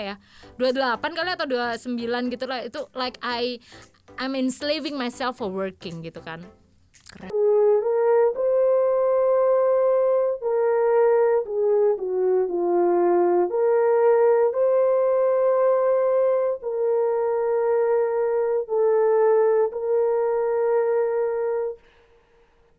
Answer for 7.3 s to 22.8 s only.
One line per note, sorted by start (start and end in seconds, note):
7.30 7.82 G#4
7.82 8.33 A#4
8.35 10.41 C5
10.41 11.44 A#4
11.45 11.97 G#4
11.98 12.48 F#4
12.48 13.50 F4
13.50 14.53 A#4
14.53 16.60 C5
16.62 18.67 A#4
18.67 19.71 A4
19.72 21.79 A#4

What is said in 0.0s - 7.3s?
ya? 28 kali atau 29 gitu lah. Itu like I I'm enslaving myself for working gitu kan. Keren.